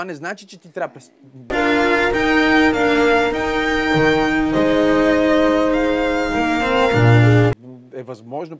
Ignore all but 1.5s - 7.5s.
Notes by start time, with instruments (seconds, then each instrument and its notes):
1.50 double bass D4, cello F4, horn A#4, violin F5
2.12 cello D#4, double bass D#4, violin G5
2.72 cello A#3, double bass D4, violin F5
3.31 cello D#4, double bass D#4, violin G5
3.94 double bass D#3
4.51 double bass G#3, horn C5, violin D#5
5.72 violin F5
6.33 double bass A#3, horn A#4
6.60 cello C4
6.92 double bass A#2, cello D4
7.23 horn G#4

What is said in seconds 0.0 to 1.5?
не значи, че ти трябва през...